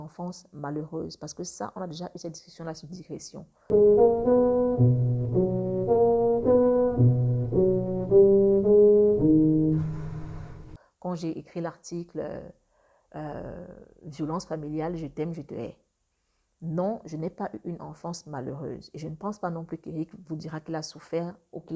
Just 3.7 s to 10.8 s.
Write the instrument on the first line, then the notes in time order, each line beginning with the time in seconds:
tuba
3.70 G#3
3.97 A#3
4.24 B3
4.77 B2
5.34 F#3
5.87 A#3
6.45 B3
6.97 B2
7.54 F#3
8.10 G3
8.63 G#3
9.19 D#3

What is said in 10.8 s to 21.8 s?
Quand j'ai écrit l'article euh, euh, Violence familiale, je t'aime, je te hais. Non, je n'ai pas eu une enfance malheureuse. Et je ne pense pas non plus qu'Éric vous dira qu'il a souffert ou qu'il